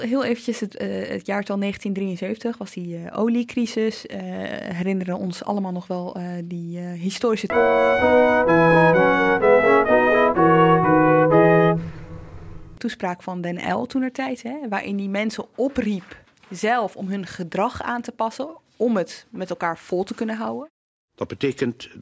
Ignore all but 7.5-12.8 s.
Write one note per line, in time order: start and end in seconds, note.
7.50 8.00 A#3
7.50 7.97 E4
7.50 7.99 C#5
7.50 8.46 F#5
7.99 8.45 B3
7.99 8.46 D#4
7.99 9.17 B4
8.45 8.92 E3
8.45 8.70 E4
8.45 8.93 G#5
8.73 8.95 D#4
8.92 9.40 F#3
8.92 9.39 C#4
8.92 9.40 F#5
9.17 9.39 A#4
9.39 9.61 G#3
9.39 9.63 B3
9.39 9.87 G#4
9.39 9.84 E5
9.61 9.85 A#3
9.61 9.87 C#4
9.84 10.35 B3
9.84 10.12 D#4
9.84 10.08 F#4
9.84 10.32 D#5
10.08 10.35 E4
10.08 10.32 G#4
10.34 10.82 E3
10.34 11.29 F#4
10.34 10.83 A#4
10.34 10.82 C#5
10.82 11.29 D#3
10.82 11.30 B4
10.82 11.77 B4
11.29 11.76 E3
11.29 11.77 G#4
11.29 11.78 D#5